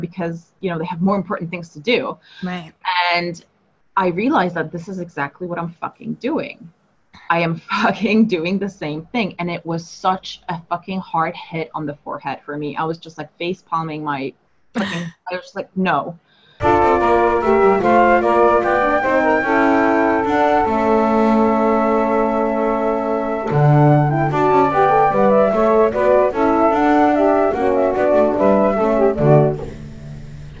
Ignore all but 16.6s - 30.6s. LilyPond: <<
  \new Staff \with { instrumentName = "flute" } { \time 4/4 \tempo 4 = 148 d''2 e''4 f''4 | d''4 g''2.~ | g''4 fis''4 e''2~ | e''1~ |
e''4 fis''4. g''8 a''4 | g''4 fis''8 e''4. d''4 | e''4 fis''4 e''4 fis''8 e''8 | d''4 e''2 d''4 | }
  \new Staff \with { instrumentName = "saxophone" } { \time 4/4 a'4 ais'2 c''4 | ais'4 d''4 c''8 ais'8 a'4~ | a'1~ | a'1~ |
a'2. d''4~ | d''2 cis''4 b'4 | a'2 g'4 fis'4~ | fis'4 b'4 a'8 g'8 fis'4 | }
  \new Staff \with { instrumentName = "horn" } { \time 4/4 f'2 g'4 f'4~ | f'4. d'8 dis'4 e'4~ | e'4 d'4 cis'2~ | cis'1~ |
cis'4 d'4. e'8 fis'4 | g'8 a'8 b'4 a'4 fis'4 | e'4 d'2 cis'4 | d'2 cis'4 a4 | }
  \new Staff \with { instrumentName = "double bass" } { \time 4/4 d'8 c'8 ais4 a8 g8 a4 | ais4 b4 c'4 cis'4~ | cis'4 d'4 a2~ | a1~ |
a4 d2 d'8 cis'8 | b4 g4 a4 b4 | cis'4 d'2 ais4 | b8 a8 g4 a4 d4 | }
>>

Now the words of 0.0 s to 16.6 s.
because, you know, they have more important things to do. Right. And I realized that this is exactly what I'm fucking doing. I am fucking doing the same thing. And it was such a fucking hard hit on the forehead for me. I was just like face palming my fucking, I was just like, no.